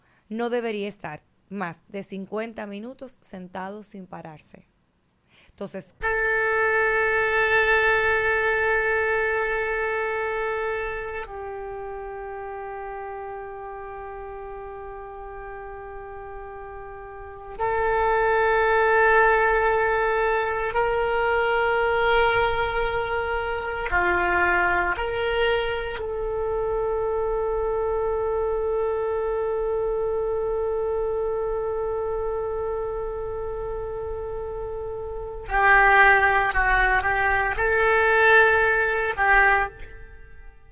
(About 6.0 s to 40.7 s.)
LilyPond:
\new Staff \with { instrumentName = "oboe" } { \time 4/4 \tempo 4 = 57 a'1~ | a'4 g'2.~ | g'2. a'4~ | a'2 ais'2~ |
ais'4 f'4 ais'4 a'4~ | a'1~ | a'1 | g'4 fis'8 g'8 a'4. g'8 | }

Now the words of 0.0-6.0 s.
no debería estar más de 50 minutos sentado sin pararse. Entonces,